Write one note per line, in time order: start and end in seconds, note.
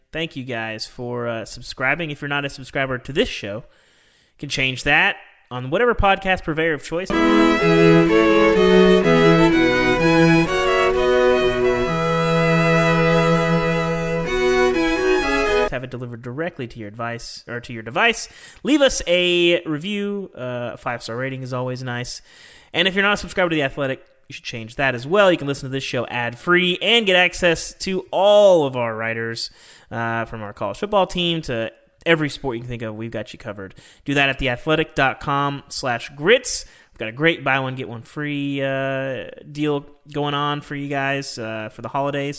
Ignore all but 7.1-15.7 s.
7.10 7.58 G#3
7.10 7.59 B3
7.10 7.58 E4
7.10 8.08 E5
7.58 8.08 E3
7.58 8.56 E4
7.58 8.06 G#4
8.08 8.28 A3
8.08 9.03 A4
8.08 8.55 C#5
8.28 8.52 G#3
8.54 9.02 F#3
8.54 9.03 F#4
8.54 9.03 D#5
9.03 9.51 E3
9.03 9.24 B3
9.03 9.38 G#4
9.03 9.51 E5
9.24 9.71 E4
9.38 9.50 A4
9.52 9.97 B2
9.52 10.45 B4
9.52 9.99 F#5
9.73 9.97 D#4
9.97 10.44 E3
9.97 10.47 G#5
10.03 10.47 E4
10.45 10.94 A#3
10.45 11.87 F#4
10.45 10.93 C#5
10.45 10.66 F#5
10.66 10.90 E5
10.93 11.41 B3
10.93 15.21 B4
10.93 11.63 D#5
11.41 11.86 B2
11.63 14.25 E5
11.86 14.24 E3
11.86 14.25 G#4
14.25 14.74 B3
14.25 14.74 F#4
14.25 14.73 F#5
14.73 14.96 E4
14.73 14.99 E4
14.73 15.68 G#5
14.96 15.21 D#4
14.96 15.19 F#4
15.21 15.45 C#4
15.21 15.68 G#4
15.21 15.45 E5
15.45 15.68 B3
15.45 15.68 D#5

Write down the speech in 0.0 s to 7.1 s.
Thank you guys for uh, subscribing. If you're not a subscriber to this show, you can change that on whatever podcast purveyor of choice.